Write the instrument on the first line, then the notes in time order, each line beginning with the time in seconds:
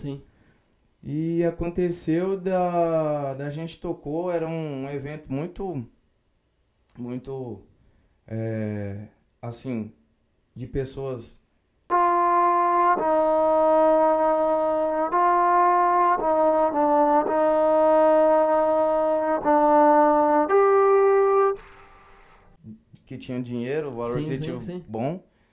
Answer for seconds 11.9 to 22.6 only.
trombone
11.90 F4
12.98 D#4
15.11 F4
16.20 D#4
16.72 D4
17.27 D#4
19.44 D4
20.48 G4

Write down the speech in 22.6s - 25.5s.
que tinham dinheiro, valor aquisitivo bom,